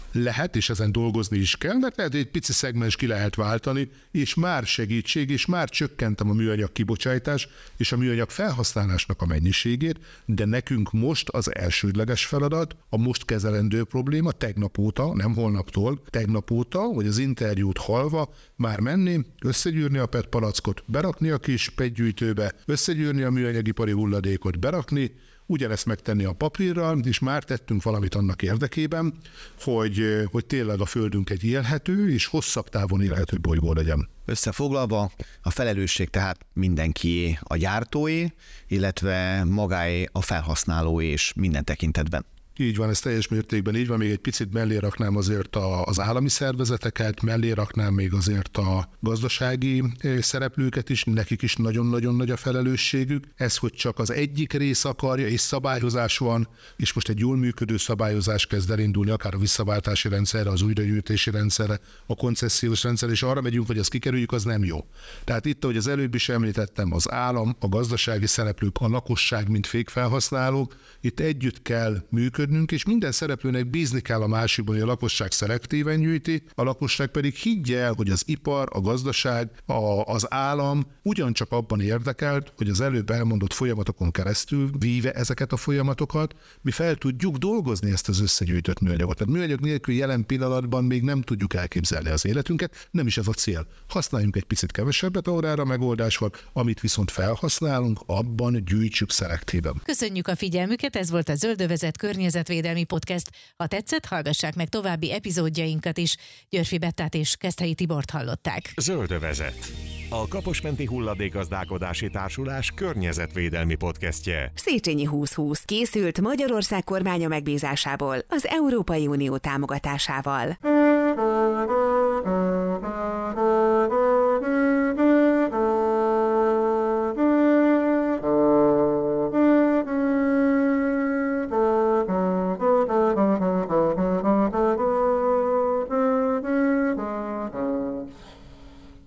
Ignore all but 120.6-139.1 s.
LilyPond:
\new Staff \with { instrumentName = "bassoon" } { \time 4/4 \tempo 4 = 110 d'4 a4 b4 fis4 | gis4 a4 b4 cis'4 | d'4 a2. | d'2 d2 |
d'4 cis'2. | a4 fis4 b8 a8 g8 fis8 | e8 fis8 g8 a8 b2 | c'4 cis'4 gis4 cis4 | }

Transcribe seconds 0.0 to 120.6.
Lehet, és ezen dolgozni is kell, mert lehet, hogy egy pici szegmens ki lehet váltani, és már segítség, és már csökkentem a műanyag kibocsátás és a műanyag felhasználásnak a mennyiségét, de nekünk most az elsődleges feladat, a most kezelendő probléma tegnap óta, nem holnaptól, tegnap óta, hogy az interjút halva már menni, összegyűrni a PET palackot, berakni a kis petgyűjtőbe, összegyűrni a műanyagipari hulladékot berakni, ugyanezt megtenni a papírral, és már tettünk valamit annak érdekében, hogy, hogy tényleg a Földünk egy élhető és hosszabb távon élhető bolygó legyen. Összefoglalva, a felelősség tehát mindenkié a gyártóé, illetve magáé a felhasználóé és minden tekintetben. Így van, ez teljes mértékben így van, még egy picit mellé raknám azért a, az állami szervezeteket, mellé raknám még azért a gazdasági szereplőket is, nekik is nagyon-nagyon nagy a felelősségük. Ez, hogy csak az egyik rész akarja, és szabályozás van, és most egy jól működő szabályozás kezd elindulni, akár a visszaváltási rendszerre, az újragyűjtési rendszerre, a koncesziós rendszer, és arra megyünk, hogy ezt kikerüljük, az nem jó. Tehát itt, ahogy az előbb is említettem, az állam, a gazdasági szereplők, a lakosság, mint fékfelhasználók, itt együtt kell működni, működnünk, és minden szereplőnek bízni kell a másikban, hogy a lakosság szelektíven gyűjti, a lakosság pedig higgye el, hogy az ipar, a gazdaság, a, az állam ugyancsak abban érdekelt, hogy az előbb elmondott folyamatokon keresztül, víve ezeket a folyamatokat, mi fel tudjuk dolgozni ezt az összegyűjtött műanyagot. Tehát műanyag nélkül jelen pillanatban még nem tudjuk elképzelni az életünket, nem is ez a cél. Használjunk egy picit kevesebbet, órára megoldás van, amit viszont felhasználunk, abban gyűjtsük szelektíven. Köszönjük a figyelmüket, ez volt a Zöldövezet környezet környezetvédelmi podcast. Ha tetszett, hallgassák meg további epizódjainkat is. Györfi Bettát és Keszthelyi Tibort hallották. Zöldövezet. A Kaposmenti Hulladékazdálkodási Társulás környezetvédelmi podcastje. Széchenyi 2020 készült Magyarország kormánya megbízásából az Európai Unió támogatásával.